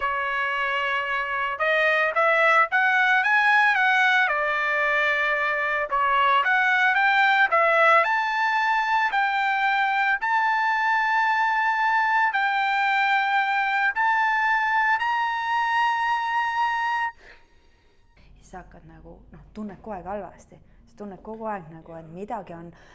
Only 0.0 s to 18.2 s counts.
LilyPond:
\new Staff \with { instrumentName = "trumpet" } { \time 4/4 \tempo 4 = 112 cis''2. dis''4 | e''4 fis''4 gis''4 fis''4 | d''2. cis''4 | fis''4 g''4 e''4 a''4~ |
a''4 g''2 a''4~ | a''2. g''4~ | g''2 a''2 | ais''1 | }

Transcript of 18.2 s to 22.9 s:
siis sa hakkad nagu noh, tunned kogu aeg halvasti, sa tunned kogu aeg nagu, et midagi on,